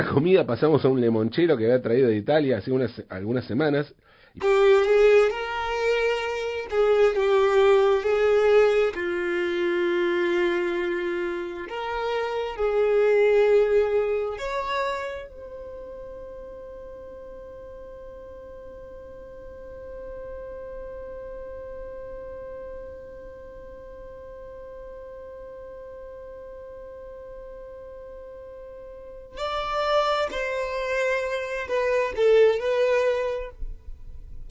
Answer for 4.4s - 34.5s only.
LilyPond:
\new Staff \with { instrumentName = "violin" } { \time 4/4 \tempo 4 = 66 g'8 gis'8 ais'4. gis'8 g'4 | gis'4 f'2. | ais'4 gis'2 cis''4 | c''1~ |
c''1~ | c''1~ | c''2.~ c''8 d''8~ | d''8 c''4. b'8 a'8 b'4 | }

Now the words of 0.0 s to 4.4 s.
la comida pasamos a un limonchero que había traído de Italia hace unas, algunas semanas, y